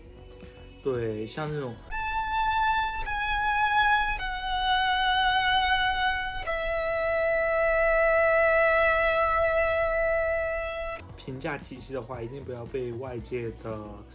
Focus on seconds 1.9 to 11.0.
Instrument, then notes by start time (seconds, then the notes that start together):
violin
1.90 A5
3.05 G#5
4.18 F#5
6.45 E5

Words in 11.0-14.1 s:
评价体系的话，一定不要被外界的